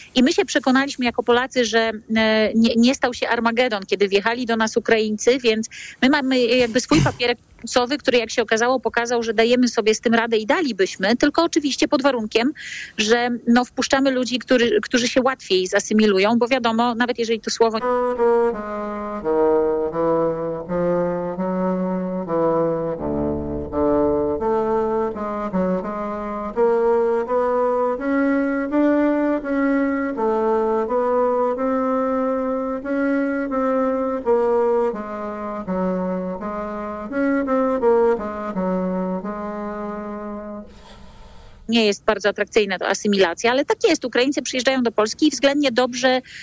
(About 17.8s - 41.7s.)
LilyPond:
\new Staff \with { instrumentName = "bassoon" } { \time 4/4 \tempo 4 = 84 b8 ais8 gis4 dis4 e4 | f4 fis4~ fis16 e4 d,8.~ | d,16 d4 a4 gis8 fis8 gis8.~ | gis16 ais4 b4 cis'4 d'8.~ |
d'16 cis'4 a4 b4 c'8.~ | c'4 cis'4 c'4 ais4 | gis4 fis4 gis4 cis'8 c'8 | ais8 gis8 fis4 gis2 | }